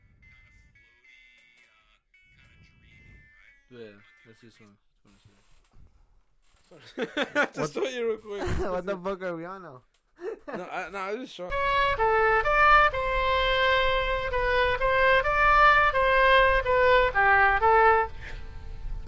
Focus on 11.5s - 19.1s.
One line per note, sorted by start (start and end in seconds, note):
11.50 11.97 C#5
11.98 12.43 A4
12.43 12.90 D5
12.92 14.31 C5
14.31 14.77 B4
14.80 15.23 C5
15.23 15.92 D5
15.92 16.62 C5
16.64 17.11 B4
17.14 17.60 G4
17.60 18.07 A4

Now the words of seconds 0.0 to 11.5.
kind of floaty, uh, kind of dreamy, right? Yeah, that's this one. just show you real quick. what the fuck are we on now? no, I, no, I just show.